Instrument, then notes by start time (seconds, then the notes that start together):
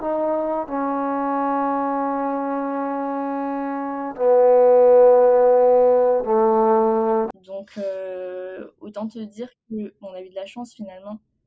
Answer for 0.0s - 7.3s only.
trombone
0.00 D#4
0.67 C#4
4.15 B3
6.24 A3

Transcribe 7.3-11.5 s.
Donc, autant te dire qu'on a eu de la chance finalement